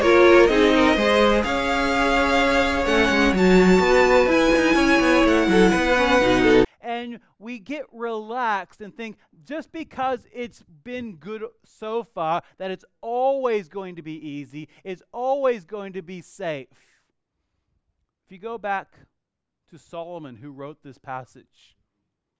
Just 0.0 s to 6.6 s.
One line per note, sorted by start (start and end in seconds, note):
0.00 0.49 A#3
0.00 0.49 F4
0.00 0.50 A#4
0.00 0.46 C#5
0.46 0.96 C4
0.46 0.96 D#4
0.46 0.73 G#4
0.46 1.41 D#5
0.75 0.96 A#4
0.96 1.43 G#3
0.96 2.86 G#4
0.96 1.44 C5
1.43 2.85 C#4
1.43 3.82 C#5
1.43 2.86 F5
2.85 3.09 A3
2.85 3.34 C#4
2.85 3.33 F#5
3.09 3.33 G#3
3.33 3.79 F#3
3.33 4.28 F#4
3.33 4.30 A5
3.79 4.26 B3
3.79 4.75 B4
4.26 4.50 E4
4.26 5.95 E4
4.26 5.26 G#5
4.56 4.75 D#4
4.75 4.98 C#4
4.75 5.47 C#5
4.99 5.23 B3
5.24 5.47 A3
5.24 6.65 F#5
5.47 5.71 F#3
5.47 5.70 A4
5.70 6.21 B3
5.70 6.42 B4
5.97 6.21 C#4
6.21 6.65 B2
6.21 6.65 D#4
6.42 6.65 A4